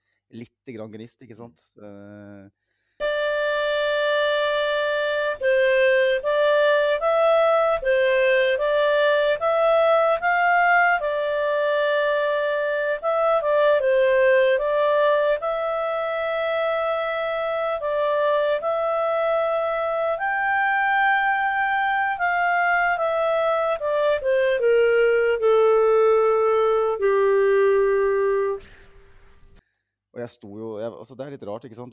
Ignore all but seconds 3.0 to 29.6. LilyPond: \new Staff \with { instrumentName = "clarinet" } { \time 4/4 \tempo 4 = 75 d''2. c''4 | d''4 e''4 c''4 d''4 | e''4 f''4 d''2~ | d''8 e''8 d''8 c''4 d''4 e''8~ |
e''2~ e''8 d''4 e''8~ | e''4. g''2~ g''8 | f''4 e''4 d''8 c''8 ais'4 | a'2 g'2 | }